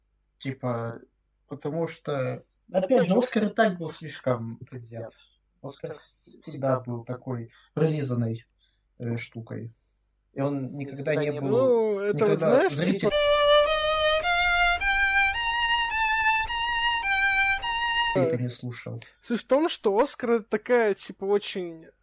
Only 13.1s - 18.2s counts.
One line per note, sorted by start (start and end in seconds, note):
13.10 13.66 D5
13.66 14.22 D#5
14.22 14.78 F5
14.80 15.34 G5
15.34 15.90 A#5
15.90 16.46 A5
16.47 17.02 A#5
17.02 17.58 G5
17.62 18.15 A#5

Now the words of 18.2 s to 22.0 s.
это не слушал. Суть в том, что Оскар такая, типа, очень...